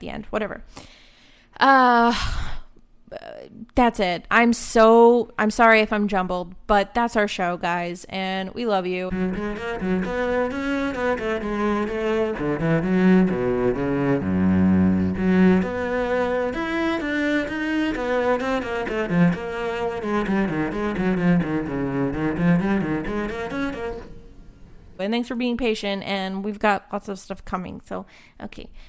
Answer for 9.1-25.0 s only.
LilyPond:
\new Staff \with { instrumentName = "cello" } { \time 4/4 \tempo 4 = 129 fis8 gis8 ais8 fis8 b4 cis'4 | b8 a8 gis4 a4 d8 e8 | fis4 b,4 cis4 fis,4~ | fis,4 fis4 b2 |
e'4 d'4 dis'4 b4 | c'8 ais8 a8 f8 ais4. gis8 | g8 dis8 gis8 fis8 f8 dis8 cis4 | dis8 f8 g8 dis8 gis8 ais8 cis'8 ais8 | }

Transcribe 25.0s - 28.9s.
And thanks for being patient. And we've got lots of stuff coming. So, okay,